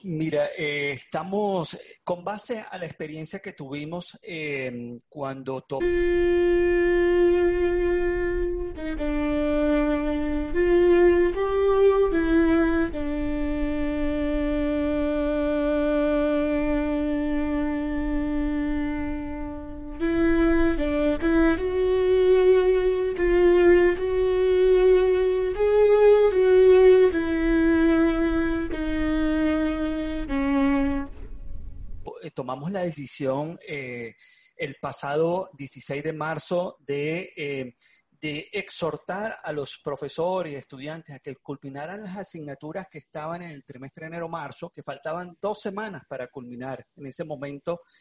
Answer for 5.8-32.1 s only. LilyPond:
\new Staff \with { instrumentName = "viola" } { \time 4/4 \tempo 4 = 76 f'2.~ f'8. dis'16 | d'2 f'4 g'4 | e'4 d'2.~ | d'1~ |
d'2 e'4 d'8 e'8 | fis'2 f'4 fis'4~ | fis'4 gis'4 fis'4 e'4~ | e'4 dis'2 cis'4 | }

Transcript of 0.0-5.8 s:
Mira, eh, estamos con base a la experiencia que tuvimos eh, cuando